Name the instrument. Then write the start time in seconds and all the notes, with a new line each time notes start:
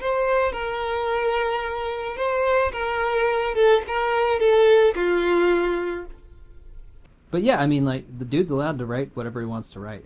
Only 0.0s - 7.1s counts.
violin
0.00 C5
0.52 A#4
2.16 C5
2.72 A#4
3.55 A4
3.87 A#4
4.39 A4
4.95 F4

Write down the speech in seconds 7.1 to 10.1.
but yeah, I mean, like the dude's allowed to write whatever he wants to write.